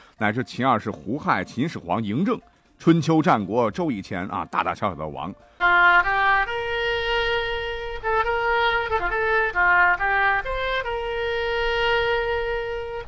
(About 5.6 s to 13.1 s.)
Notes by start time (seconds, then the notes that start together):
5.60 F4
6.03 G4
6.46 A#4
8.03 A4
8.24 A#4
8.89 A4
8.99 F4
9.09 A4
9.53 F4
9.98 G4
10.44 C5
10.84 A#4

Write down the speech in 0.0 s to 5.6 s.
乃至秦二世胡亥、秦始皇嬴政、春秋战国周以前啊，大大小小的王，